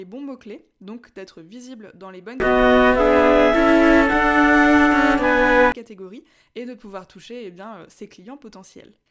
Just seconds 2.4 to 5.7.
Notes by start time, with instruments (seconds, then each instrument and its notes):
2.40 cello B3, viola B3, trumpet F#4, clarinet D#5
2.94 viola D4, trumpet G#4, clarinet E5
3.53 cello C#4, viola E4, trumpet A4
4.07 viola D4, cello D4, clarinet F#5
4.92 cello C#4
5.18 cello B3, trumpet B4, clarinet G#5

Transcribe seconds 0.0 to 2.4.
bons mots-clés, donc d'être visible dans les bonnes